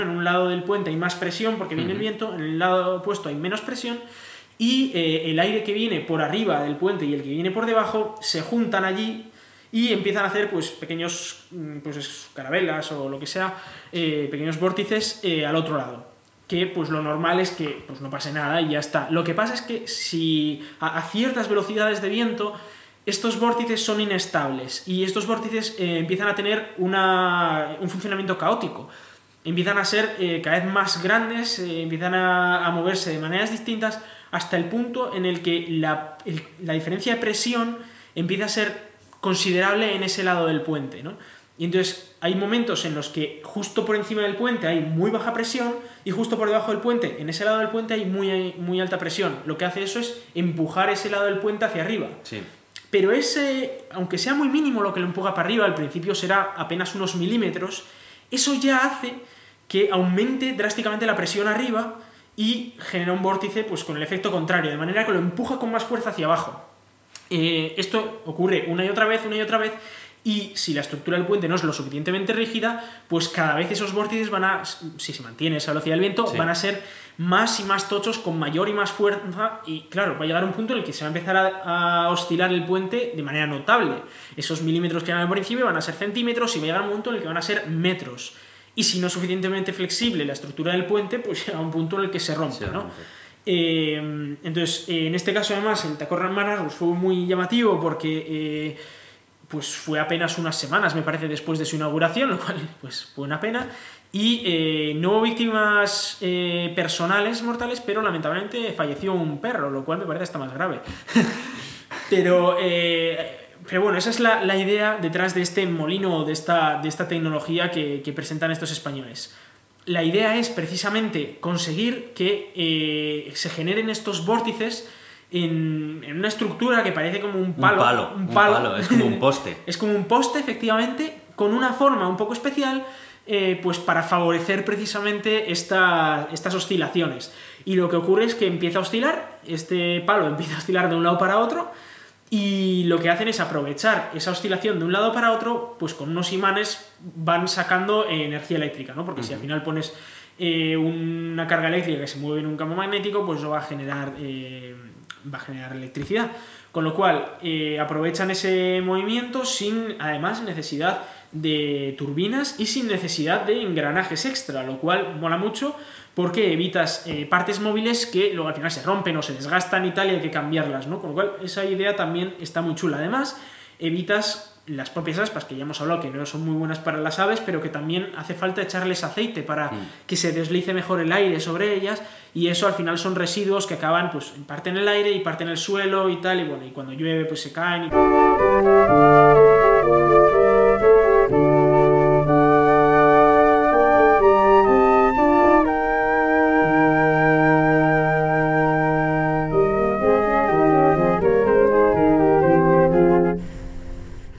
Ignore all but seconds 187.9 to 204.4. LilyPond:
<<
  \new Staff \with { instrumentName = "flute" } { \time 4/4 \tempo 4 = 124 d''4. e''8 f''4 e''4 | d''4 e''2 d''4~ | d''4 fis''2. | g''4 ais''4 a''2 |
g''1~ | g''1 | dis''2.~ dis''8 cis''8 | c''4 ais'4 c''4 gis'4 | }
  \new Staff \with { instrumentName = "flute" } { \time 4/4 a'4 b'8 cis''8 d''4 cis''4 | d''2 cis''4 a'4~ | a'4 d''2.~ | d''2 dis''4 d''4 |
ais'1~ | ais'1~ | ais'4 gis'4 g'4 gis'8 ais'8~ | ais'8 gis'4 g'4. f'4 | }
  \new Staff \with { instrumentName = "horn" } { \time 4/4 fis'4 g'4 a'4. g'8 | f'4 ais'4 a'8 g'8 fis'4~ | fis'4 a'2. | d'4 g'2 f'4 |
dis'1~ | dis'1~ | dis'8 ais8 c'8 cis'8 dis'8 cis'8 c'8 ais8 | c'16 cis'16 dis'4. c'2 | }
  \new Staff \with { instrumentName = "tuba" } { \time 4/4 d'4 g4 d4 a4 | ais8 a8 g4 a4 d4~ | d4 d'2. | ais8 a8 g4 c'4 d'8 dis'8~ |
dis'2 dis2~ | dis1 | g4 gis4 dis4 f8 g8 | gis4 dis4 e4 f4 | }
>>